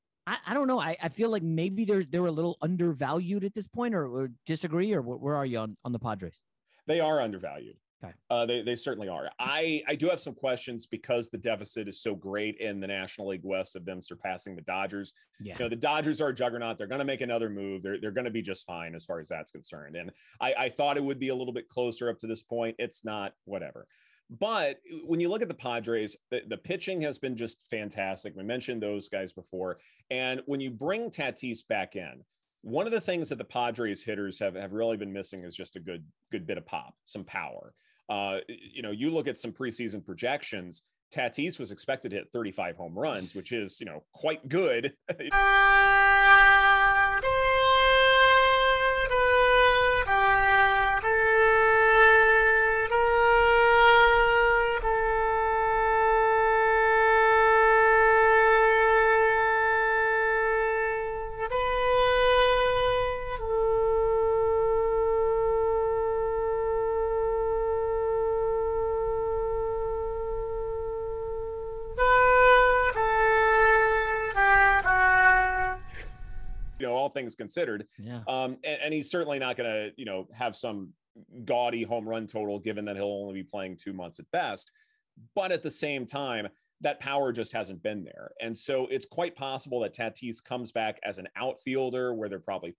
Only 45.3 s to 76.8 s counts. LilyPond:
\new Staff \with { instrumentName = "oboe" } { \time 4/4 \tempo 4 = 63 g'2 c''2 | b'4 g'4 a'2 | ais'2 a'2~ | a'1~ |
a'4 b'2 a'4~ | a'1~ | a'1 | b'4 a'4. g'8 fis'4 | }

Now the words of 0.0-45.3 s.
I, I don't know. I, I feel like maybe they're they're a little undervalued at this point, or, or disagree, or where are you on, on the Padres? They are undervalued. Okay. Uh, they, they certainly are. I, I do have some questions because the deficit is so great in the National League West of them surpassing the Dodgers. Yeah. You know, the Dodgers are a juggernaut. They're going to make another move. They're, they're going to be just fine as far as that's concerned. And I, I thought it would be a little bit closer up to this point. It's not, whatever. But when you look at the Padres, the, the, pitching has been just fantastic. We mentioned those guys before. And when you bring Tatis back in, one of the things that the Padres hitters have, have really been missing is just a good good bit of pop, some power. Uh, you know, you look at some preseason projections. Tatis was expected to hit 35 home runs, which is you know quite good, you